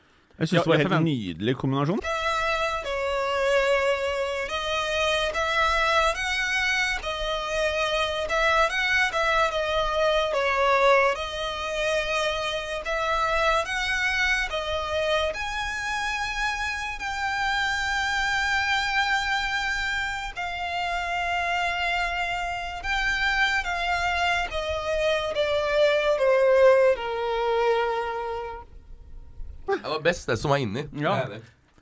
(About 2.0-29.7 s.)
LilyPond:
\new Staff \with { instrumentName = "violin" } { \time 4/4 \tempo 4 = 72 e''4 cis''2 dis''4 | e''4 fis''4 dis''4. e''8 | fis''8 e''8 dis''4 cis''4 dis''4~ | dis''4 e''4 fis''4 dis''4 |
gis''2 g''2~ | g''2 f''2~ | f''4 g''4 f''4 dis''4 | d''4 c''4 ais'2 | }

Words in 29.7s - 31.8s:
Jeg. Det var best det som var inni. Ja. Jeg